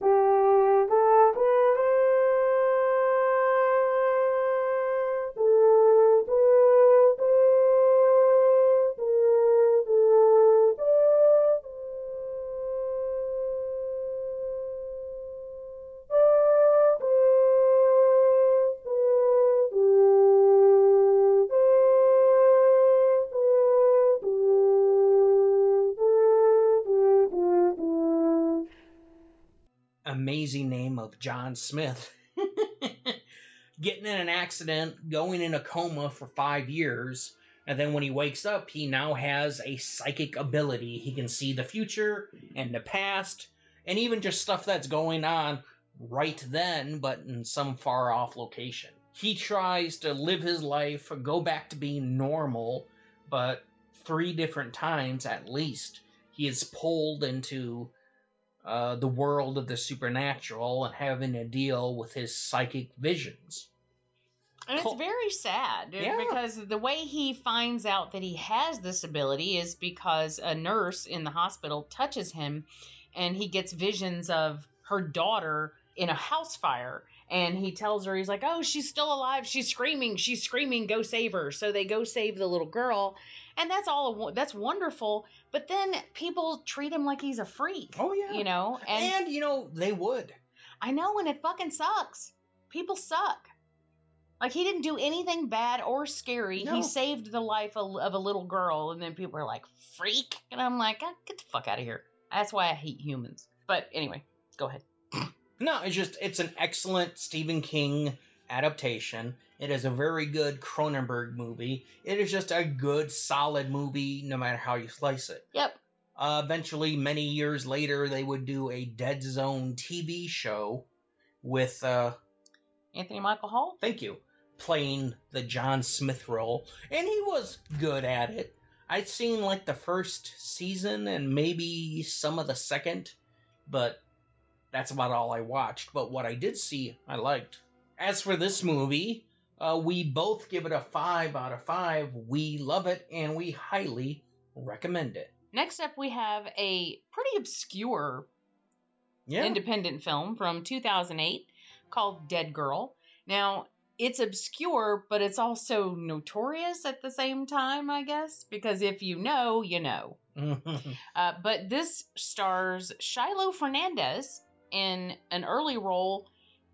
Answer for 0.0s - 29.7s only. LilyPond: \new Staff \with { instrumentName = "horn" } { \time 4/4 \tempo 4 = 67 g'4 a'8 b'8 c''2~ | c''2 a'4 b'4 | c''2 ais'4 a'4 | d''4 c''2.~ |
c''2 d''4 c''4~ | c''4 b'4 g'2 | c''2 b'4 g'4~ | g'4 a'4 g'8 f'8 e'4 | }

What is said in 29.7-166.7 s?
amazing name of John Smith getting in an accident, going in a coma for five years, and then when he wakes up, he now has a psychic ability. He can see the future and the past, and even just stuff that's going on right then, but in some far off location. He tries to live his life, go back to being normal, but three different times at least, he is pulled into uh, the world of the supernatural and having to deal with his psychic visions. And it's very sad Yeah. because the way he finds out that he has this ability is because a nurse in the hospital touches him and he gets visions of her daughter in a house fire And he tells her, he's like, oh, she's still alive. She's screaming. She's screaming. Go save her. So they go save the little girl. And that's all, that's wonderful. But then people treat him like he's a freak. Oh, yeah. You know? And, you know, they would. I know, and it fucking sucks. People suck. Like he didn't do anything bad or scary. No. He saved the life of, of a little girl, and then people are like, "Freak," and I'm like, "Ah, "Get the fuck out of here." That's why I hate humans. But anyway, go ahead. No, it's just it's an excellent Stephen King adaptation. It is a very good Cronenberg movie. It is just a good, solid movie, no matter how you slice it. Yep. Uh, eventually, many years later, they would do a Dead Zone TV show with, uh, Anthony Michael Hall. thank you, playing the John Smith role, and he was good at it. I'd seen like the first season and maybe some of the second, but that's about all I watched. But what I did see, I liked. As for this movie, uh, we both give it a 5 out of 5. We love it and we highly recommend it. Next up, we have a pretty obscure Yeah. independent film from 2008 called Dead Girl. Now, it's obscure, but it's also notorious at the same time, I guess, because if you know, you know. Uh, but this stars Shiloh Fernandez in an early role,